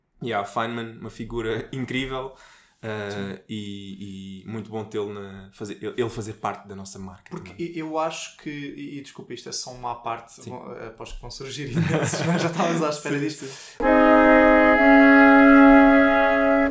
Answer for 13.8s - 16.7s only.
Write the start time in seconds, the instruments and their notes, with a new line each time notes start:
13.80 bassoon C4, clarinet D#4, oboe G#4, flute D#5
14.75 bassoon C#4, clarinet C#4, flute E5